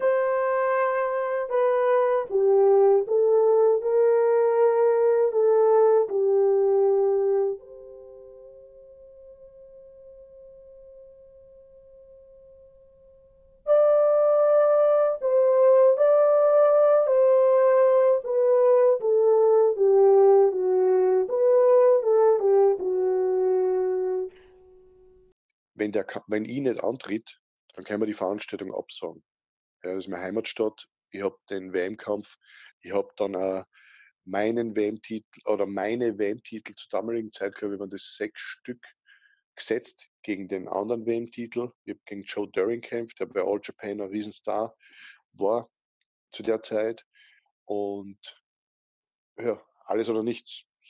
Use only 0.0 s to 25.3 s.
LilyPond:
\new Staff \with { instrumentName = "horn" } { \time 4/4 \tempo 4 = 79 c''2 b'4 g'4 | a'4 ais'2 a'4 | g'2 c''2~ | c''1~ |
c''2 d''2 | c''4 d''4. c''4. | b'4 a'4 g'4 fis'4 | b'4 a'8 g'8 fis'2 | }